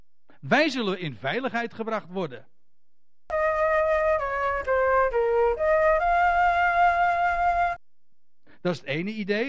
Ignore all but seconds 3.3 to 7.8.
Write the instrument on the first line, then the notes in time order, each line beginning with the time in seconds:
flute
3.30 D#5
4.19 C#5
4.66 C5
5.11 A#4
5.56 D#5
5.99 F5